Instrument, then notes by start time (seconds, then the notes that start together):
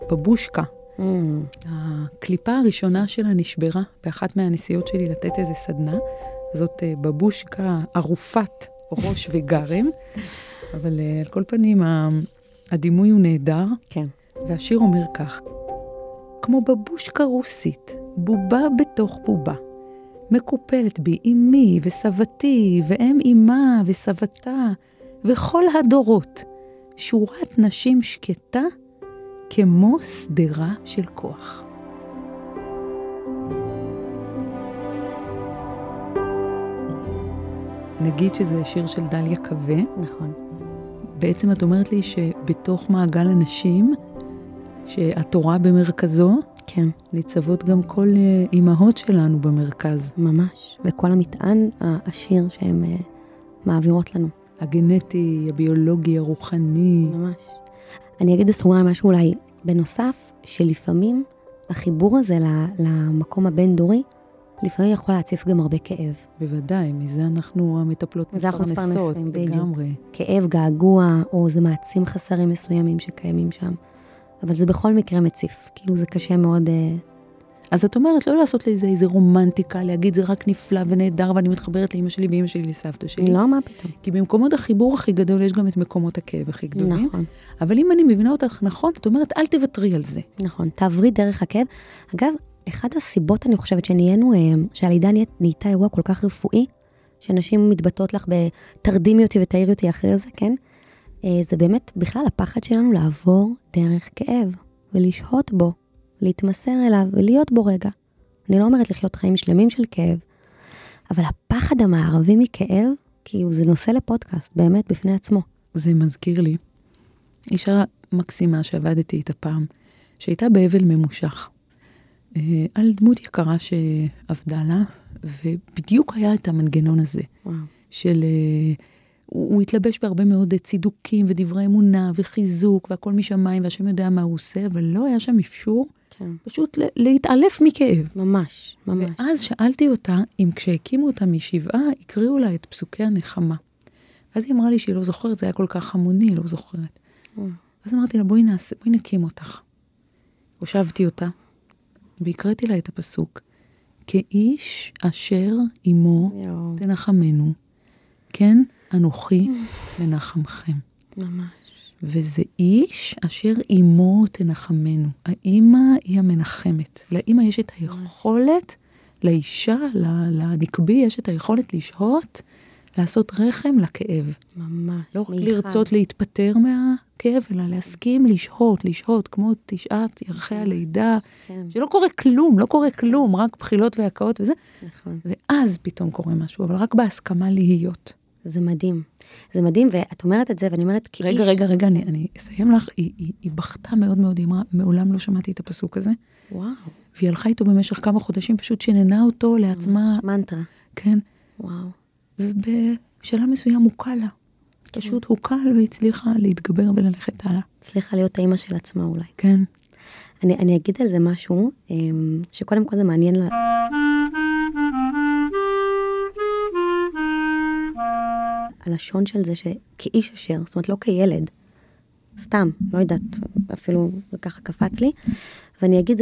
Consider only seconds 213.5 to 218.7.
clarinet
213.50 A#3
213.90 D4
214.31 D#4
214.72 D4
214.91 C4
215.11 D4
215.50 G4
216.35 G#4
216.71 F4
217.11 D#4
217.94 A#3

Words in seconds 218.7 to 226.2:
הלשון של זה, שכאיש אשר, זאת אומרת לא כילד, סתם, לא יודעת, אפילו ככה קפץ לי. ואני אגיד